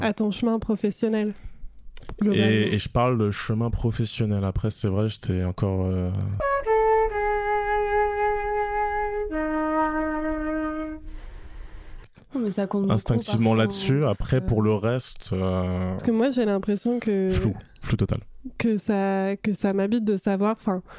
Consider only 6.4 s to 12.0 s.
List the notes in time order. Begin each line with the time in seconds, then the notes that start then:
6.40 C#5
6.65 A4
7.10 G#4
9.29 D#4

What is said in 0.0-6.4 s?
à ton chemin professionnel. Globalement. Et, et je parle de chemin professionnel. Après, c'est vrai, j'étais encore euh,